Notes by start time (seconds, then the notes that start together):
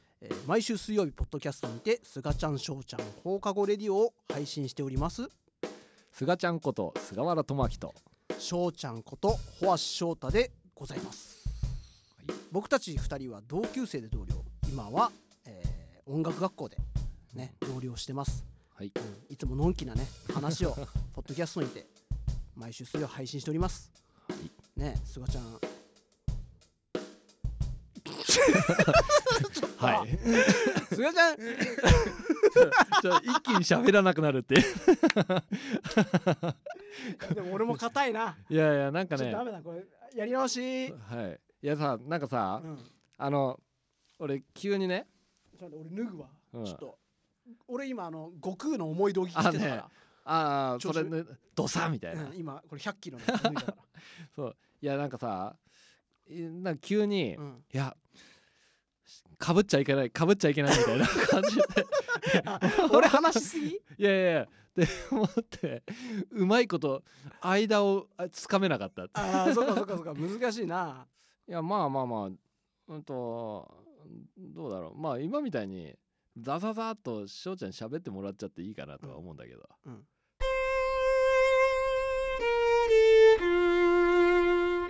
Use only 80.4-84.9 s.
80.41 C5
82.39 A#4
82.88 A4
83.39 F4